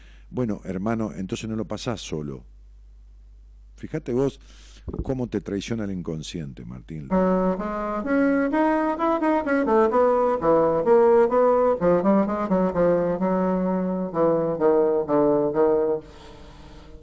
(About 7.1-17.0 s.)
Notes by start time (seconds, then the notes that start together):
7.10 F#3
7.58 G#3
8.03 C#4
8.51 D#4
8.98 E4
9.20 D#4
9.45 C#4
9.65 A3
9.90 B3
10.40 E3
10.84 A#3
11.28 B3
11.80 F3
12.03 G3
12.26 G#3
12.48 F#3
12.73 F3
13.19 F#3
14.12 E3
14.58 D#3
15.06 D3
15.53 D#3